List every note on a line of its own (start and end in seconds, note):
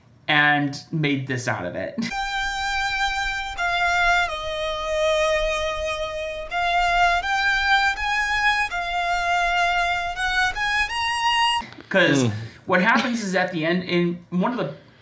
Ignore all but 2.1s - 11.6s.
2.10 3.55 G5
3.57 4.28 F5
4.28 6.48 D#5
6.50 7.22 F5
7.22 7.95 G5
7.96 8.69 G#5
8.70 10.15 F5
10.15 10.52 F#5
10.55 10.89 G#5
10.89 11.61 A#5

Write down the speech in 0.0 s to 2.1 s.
and made this out of it.